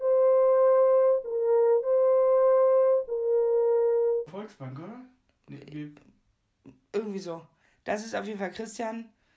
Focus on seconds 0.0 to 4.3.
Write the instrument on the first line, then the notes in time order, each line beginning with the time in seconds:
horn
0.00 C5
1.24 A#4
1.83 C5
3.07 A#4